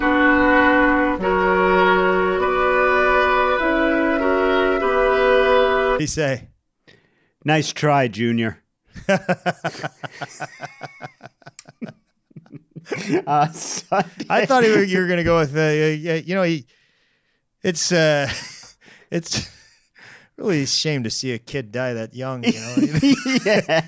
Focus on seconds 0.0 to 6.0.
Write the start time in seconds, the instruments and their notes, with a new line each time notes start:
0.00 bassoon B3, clarinet D4, oboe F#4, flute B4
1.18 bassoon F#3, clarinet F#4, oboe A#4, flute C#5
2.37 bassoon B3, oboe B4, flute D5
3.59 bassoon C#4, clarinet E4, flute E5
4.19 clarinet F#4, oboe A#4
4.79 bassoon B3, clarinet G4, oboe B4